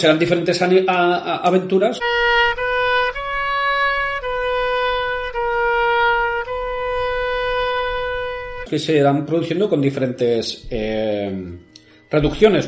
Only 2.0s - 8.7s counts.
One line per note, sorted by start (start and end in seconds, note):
2.00 2.55 A#4
2.56 3.12 B4
3.14 4.22 C#5
4.22 5.33 B4
5.33 6.44 A#4
6.46 8.66 B4